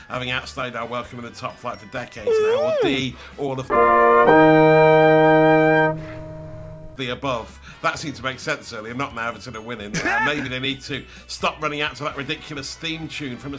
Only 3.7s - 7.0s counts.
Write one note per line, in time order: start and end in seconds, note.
3.70 4.24 A#3
3.70 4.27 F4
3.70 5.95 A#4
3.70 4.26 D5
4.24 5.92 D#3
4.24 5.96 D#4
4.24 5.94 G5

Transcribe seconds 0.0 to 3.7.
having outstayed our welcome in the top flight for decades now, or D, all of